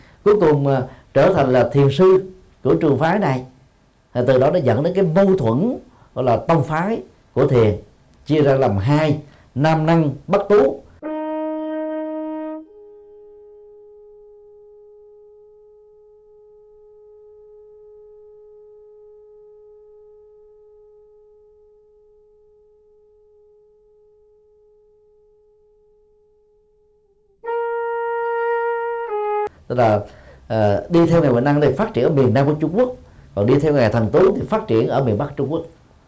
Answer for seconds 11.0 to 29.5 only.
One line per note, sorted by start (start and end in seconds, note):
11.02 12.65 D#4
12.65 27.43 G#4
27.43 29.08 A#4
29.08 29.47 G#4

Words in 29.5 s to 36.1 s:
Tức là uh, đi theo ngày huệ năng thì phát triển ở miền nam của trung quốc. Còn đi theo ngày thần tú thì phát triển ở miền bắc trung quốc.